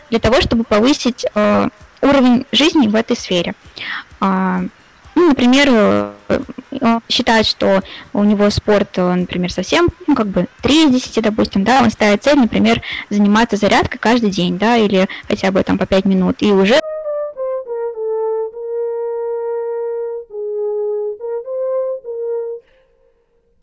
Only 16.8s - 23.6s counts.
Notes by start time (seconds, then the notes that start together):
16.80 D#5
17.04 D5
17.35 C5
17.66 A#4
17.94 A4
18.52 A#4
20.30 G#4
21.19 A#4
21.44 C5
22.04 A#4